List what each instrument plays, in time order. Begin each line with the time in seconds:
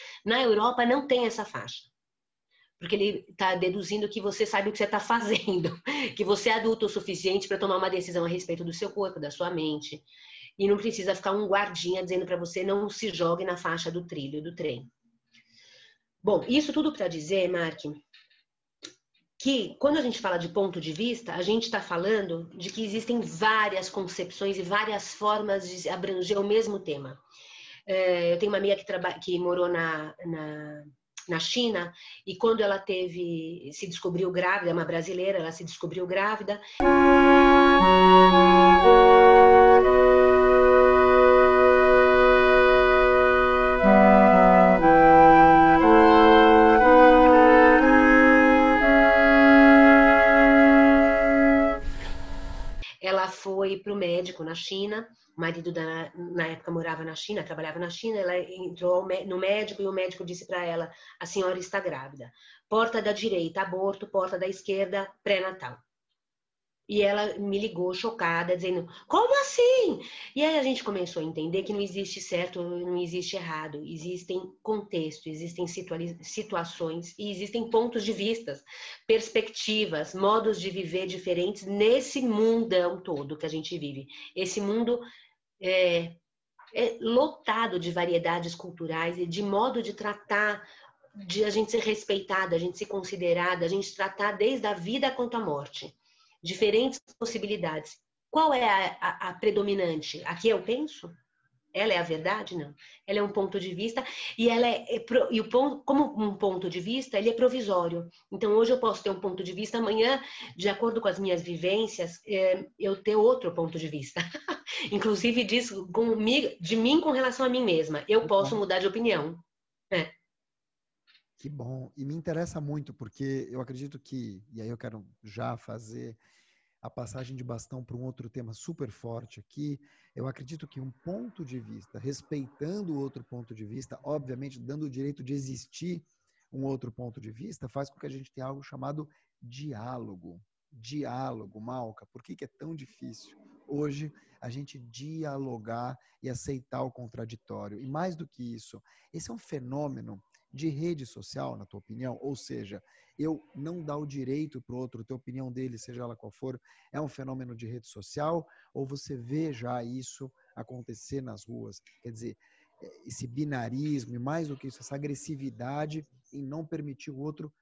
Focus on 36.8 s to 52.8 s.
36.80 bassoon C#4, clarinet F4, oboe C#5, flute G#5
37.79 bassoon F#3, clarinet F#4, flute A#5
38.30 clarinet F4, flute G#5
38.79 bassoon A#3, clarinet F#4, flute F#5
39.82 bassoon B3, oboe B4, flute D#5
43.78 bassoon G3, clarinet B3, flute E5
44.31 bassoon F#3
44.79 bassoon E3, clarinet E4, flute G5
45.79 bassoon A3, oboe C5, flute F#5
46.78 bassoon B3, clarinet D#4, oboe B4
47.31 oboe A4
47.78 bassoon C4, oboe G#4, flute G#5
48.80 bassoon C#4, clarinet C#4, flute E5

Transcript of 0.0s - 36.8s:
Na Europa não tem essa faixa. Porque ele está deduzindo que você sabe o que você está fazendo, que você é adulto o suficiente para tomar uma decisão a respeito do seu corpo, da sua mente. E não precisa ficar um guardinha dizendo para você não se jogue na faixa do trilho do trem. Bom, isso tudo para dizer, Mark, que quando a gente fala de ponto de vista, a gente está falando de que existem várias concepções e várias formas de abranger o mesmo tema. É, eu tenho uma amiga que, que morou na, na, na, China e quando ela teve, se descobriu grávida, é uma brasileira, ela se descobriu grávida,